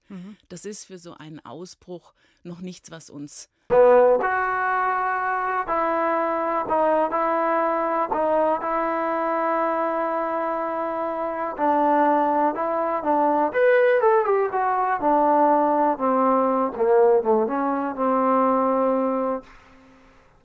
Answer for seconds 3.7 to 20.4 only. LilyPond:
\new Staff \with { instrumentName = "trombone" } { \time 4/4 \tempo 4 = 122 b4 fis'2. | e'2 dis'4 e'4~ | e'4 dis'4 e'2~ | e'1 |
d'2 e'4 d'4 | b'4 a'8 g'8 fis'4 d'4~ | d'4 c'4. ais4 a8 | cis'4 c'2. | }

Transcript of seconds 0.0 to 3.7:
Mhm. Das ist für so einen Ausbruch noch nichts, was uns